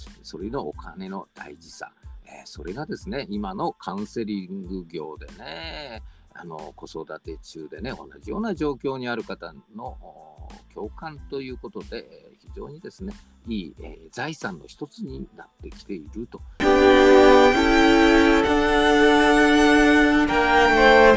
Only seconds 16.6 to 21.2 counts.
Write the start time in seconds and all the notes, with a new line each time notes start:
16.60 B3 D4 G4 G5
17.52 C#4 E4 A4
18.44 D4 F#5
20.27 A#3 A#4 G5
20.69 A3
20.76 C5